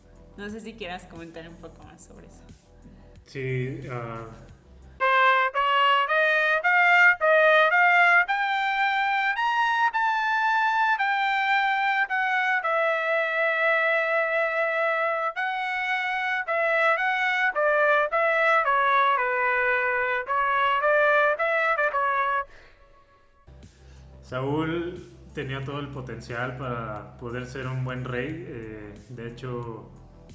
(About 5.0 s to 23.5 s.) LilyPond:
\new Staff \with { instrumentName = "trumpet" } { \time 4/4 \tempo 4 = 110 c''4 cis''4 dis''4 f''4 | dis''4 f''4 g''2 | ais''4 a''2 g''4~ | g''4 fis''4 e''2~ |
e''2. fis''4~ | fis''4 e''4 fis''4 d''4 | e''4 cis''4 b'2 | cis''4 d''4 e''8. d''16 cis''4 | }